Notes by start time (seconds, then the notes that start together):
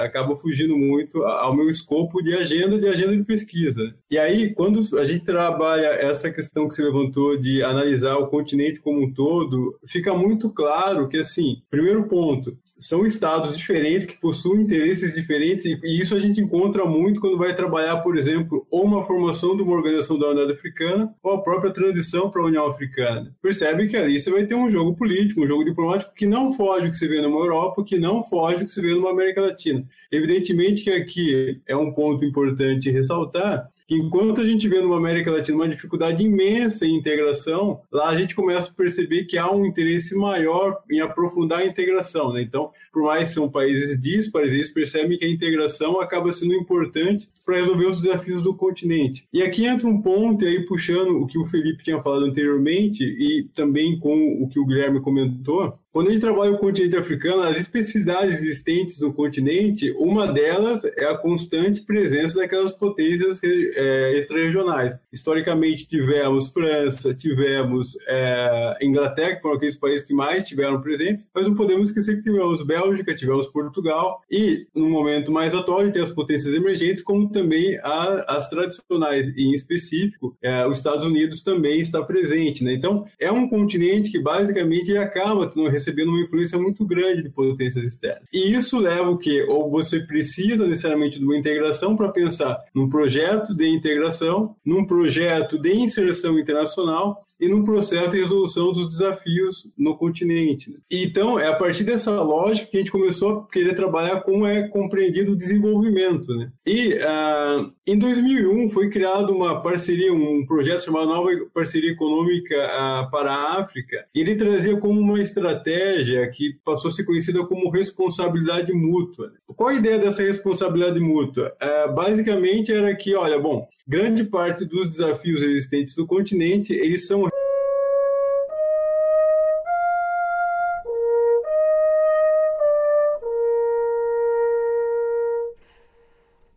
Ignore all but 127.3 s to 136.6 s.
127.30 C#5
128.49 D#5
129.65 F5
130.85 A#4
131.43 D#5
132.59 D5
133.21 A#4